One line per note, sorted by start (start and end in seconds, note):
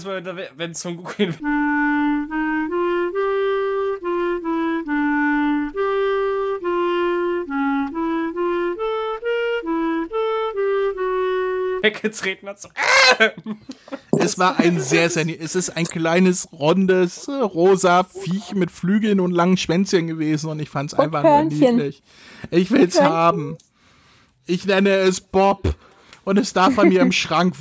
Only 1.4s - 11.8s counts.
1.40 2.27 D4
2.27 2.68 D#4
2.68 3.11 F4
3.11 3.98 G4
4.01 4.40 F4
4.40 4.83 E4
4.84 5.71 D4
5.73 6.60 G4
6.60 7.45 F4
7.45 7.89 C#4
7.91 8.32 E4
8.32 8.75 F4
8.75 9.19 A4
9.21 9.62 A#4
9.62 10.06 E4
10.10 10.53 A4
10.53 10.94 G4
10.94 11.81 F#4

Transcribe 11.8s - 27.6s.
weggetreten hat, so. Es war ein sehr, sehr, es ist ein kleines, rondes, äh, rosa Viech mit Flügeln und langen Schwänzchen gewesen und ich fand es einfach nur niedlich. Ich will's haben. Ich nenne es Bob und es darf bei mir im Schrank